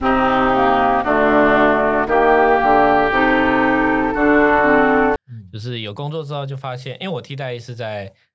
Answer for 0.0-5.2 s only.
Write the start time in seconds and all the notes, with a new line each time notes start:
0.00 C3 C4 D#4 G4
0.54 A#3
1.03 D3 A3 D4 F#4
2.06 D#3 A#3 G4
2.62 D3
3.10 C3 D#4 A4
4.14 D3 D4 F#4
4.62 C4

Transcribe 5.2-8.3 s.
嗯就是有工作之后就发现，因为我替代役是在